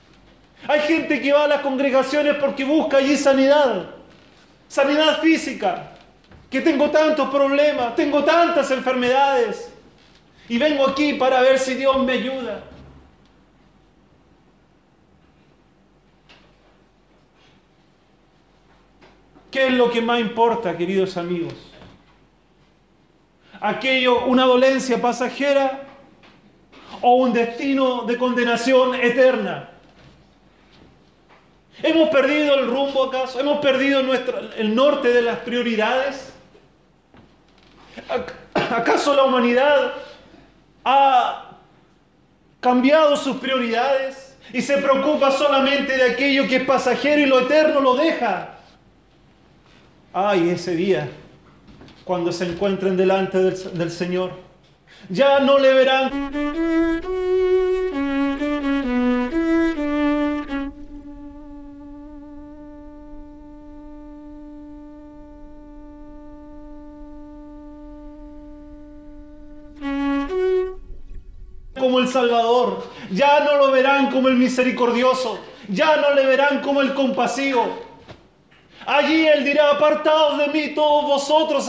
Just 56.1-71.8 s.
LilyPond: \new Staff \with { instrumentName = "viola" } { \time 4/4 \tempo 4 = 131 cis'8 d'8 e'4 fis'2 | cis'4 d'8 cis'8 b4 e'4 | d'4. cis'8 d'2~ | d'1~ |
d'1~ | d'1~ | d'1~ | d'2 cis'4 fis'4 | }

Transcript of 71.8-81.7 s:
como el Salvador, ya no lo verán como el misericordioso, ya no le verán como el compasivo. Allí Él dirá, apartaos de mí todos vosotros,